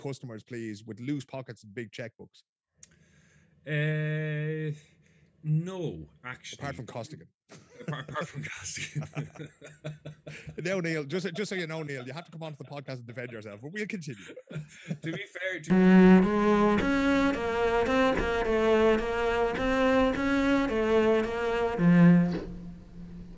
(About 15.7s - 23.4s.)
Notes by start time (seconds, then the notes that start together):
15.70 F#3
16.23 G#3
16.81 C#4
17.34 A#3
17.86 C4
18.19 A#3
18.45 A3
18.99 A#3
19.57 C4
20.15 C#4
20.68 A3
21.24 A#3
21.77 F3